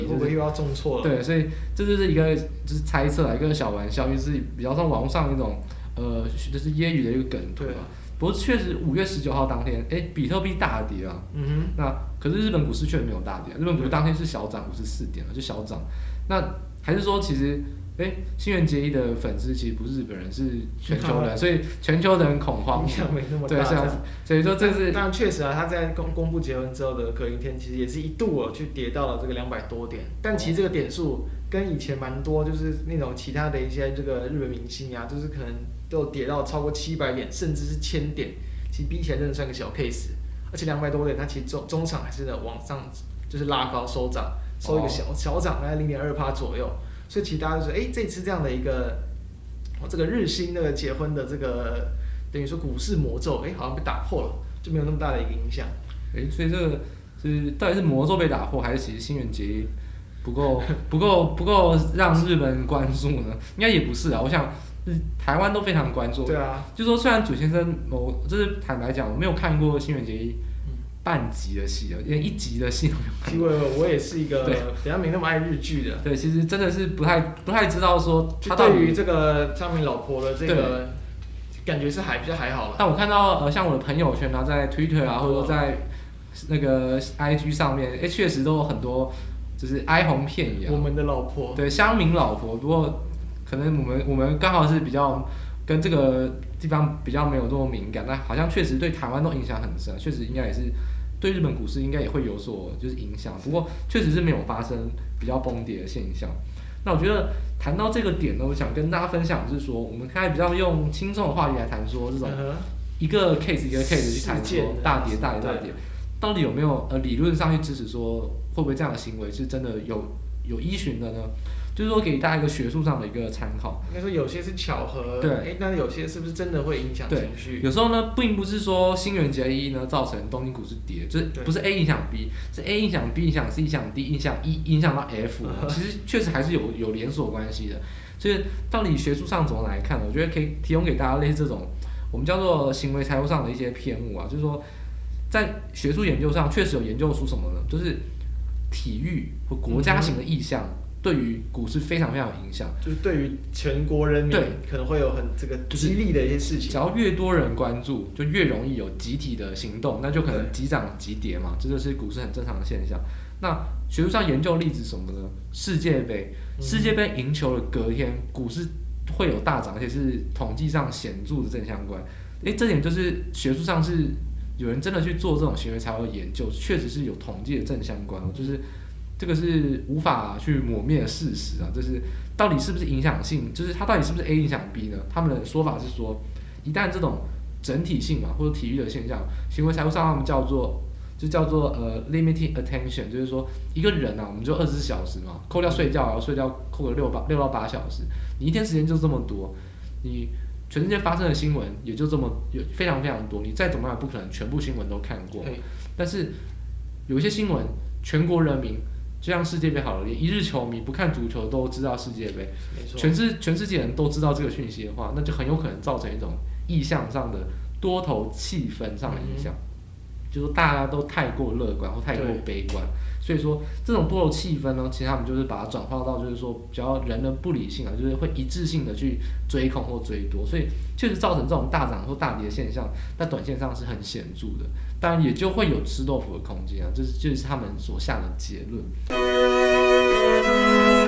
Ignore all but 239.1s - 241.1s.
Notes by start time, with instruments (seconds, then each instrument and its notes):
239.10 cello B3, viola F#4, violin B4 D#5
240.12 cello A3
240.41 cello G#3, viola B3, violin E5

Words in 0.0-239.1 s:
会不会又要重挫了？对，所以这就是一个就是猜测啊，一个小玩笑，就是比较像网络上那种呃就是揶揄的一个梗图啊。不过确实五月十九号当天，哎、欸，比特币大跌啊。嗯哼。那可是日本股市确实没有大跌，日本股市当天是小涨五十四点了，就小涨。那还是说其实？哎，新垣结衣的粉丝其实不是日本人，是全球人，所以全球人恐慌，影响没那么大。对，是啊，所以说这是。当然确实啊，他在公公布结婚之后的隔一天，其实也是一度哦，去跌到了这个两百多点。但其实这个点数跟以前蛮多，就是那种其他的一些这个日本明星啊，就是可能都跌到超过七百点，甚至是千点。其实比起来真的算个小 case。而且两百多点，它其实中中场还是在往上，就是拉高收涨，收一个小、哦、小涨，大概零点二趴左右。所以其实大家就说，哎，这次这样的一个，哦，这个日新那个结婚的这个，等于说股市魔咒，哎，好像被打破了，就没有那么大的一个影响。哎，所以这个是到底是魔咒被打破，还是其实新垣结衣不够 不够不够让日本人关注呢？应该也不是啊，我想台湾都非常关注。对啊，就说虽然祖先生，某就是坦白讲，我没有看过新垣结衣。半集的戏了，连一集的戏。因为我也是一个比较没那么爱日剧的。对，其实真的是不太不太知道说他对于这个昌明老婆的这个感觉是还比较还好了。但我看到呃，像我的朋友圈啊，在 Twitter 啊，或者说在 那个 IG 上面，哎，确实都有很多 就是哀鸿遍野。我们的老婆。对，乡民老婆。不过可能我们我们刚好是比较跟这个地方比较没有这么敏感，但好像确实对台湾都影响很深，确实应该也是。对日本股市应该也会有所就是影响，不过确实是没有发生比较崩跌的现象。那我觉得谈到这个点呢，我想跟大家分享就是说，我们开始比较用轻松的话题来谈说这种 一个 case 一个 case 去谈说大跌大跌大跌，到底有没有呃理论上去支持说会不会这样的行为是真的有有依循的呢？就是说，给大家一个学术上的一个参考。应该说有些是巧合，对，哎，那有些是不是真的会影响情绪？有时候呢，并不是说新元结一呢造成东京股市跌，就是不是 A 影响 B，是 A 影响 B 影响 C 影响 D 影响 E 影响到 F，其实确实还是有有连锁关系的。所以到底学术上怎么来看呢？我觉得可以提供给大家类似这种我们叫做行为财务上的一些篇目啊，就是说在学术研究上确实有研究出什么呢？就是体育和国家型的意向。嗯对于股市非常非常有影响，就是对于全国人民对可能会有很这个激励的一些事情。只要越多人关注，就越容易有集体的行动，那就可能急涨急跌嘛，这就是股市很正常的现象。那学术上研究例子什么呢？世界杯，世界杯赢球的隔天，股市会有大涨，而且是统计上显著的正相关。诶，这点就是学术上是有人真的去做这种行为才会研究，确实是有统计的正相关，就是。这个是无法去抹灭的事实啊！就是 到底是不是影响性，就是它到底是不是 A 影响 B 呢？他们的说法是说，一旦这种整体性嘛，或者体育的现象，行为财务上他们叫做 就叫做呃 limiting attention，就是说一个人啊，我们就二十四小时嘛，扣掉睡觉，然后睡觉扣个六八六到八小时，你一天时间就这么多，你全世界发生的新闻也就这么有非常非常多，你再怎么样也不可能全部新闻都看过，但是有一些新闻，全国人民。就像世界杯好了，连一日球迷不看足球都知道世界杯，全世全世界人都知道这个讯息的话，那就很有可能造成一种意向上的多头气氛上的影响，嗯、就是大家都太过乐观或太过悲观，所以说这种多头气氛呢，其实他们就是把它转化到就是说比较人的不理性啊，就是会一致性的去追空或追多，所以确实造成这种大涨或大跌的现象，在短线上是很显著的，当然也就会有吃豆腐的空间啊，这、就是就是他们所下的结论。